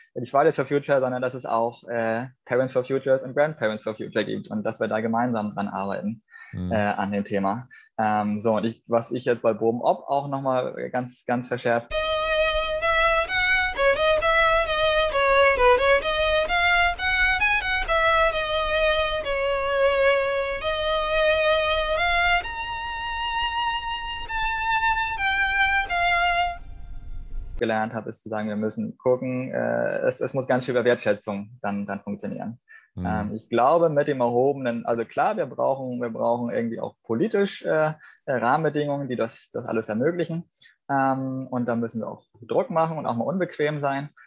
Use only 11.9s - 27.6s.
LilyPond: \new Staff \with { instrumentName = "violin" } { \time 4/4 \tempo 4 = 131 dis''2 e''4 fis''4 | cis''8 dis''8 e''4 dis''4 cis''4 | b'8 cis''8 dis''4 f''4 fis''4 | gis''8 fis''8 e''4 dis''2 |
cis''2. dis''4~ | dis''2 f''4 ais''4~ | ais''2. a''4~ | a''4 g''4. f''4. | }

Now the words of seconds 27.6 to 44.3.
gelernt habe, ist zu sagen, wir müssen gucken, äh, es, es muss ganz viel über Wertschätzung dann, dann funktionieren. Mhm. Ähm, ich glaube, mit dem erhobenen, also klar, wir brauchen, wir brauchen irgendwie auch politisch äh, Rahmenbedingungen, die das, das alles ermöglichen. Ähm, und da müssen wir auch Druck machen und auch mal unbequem sein.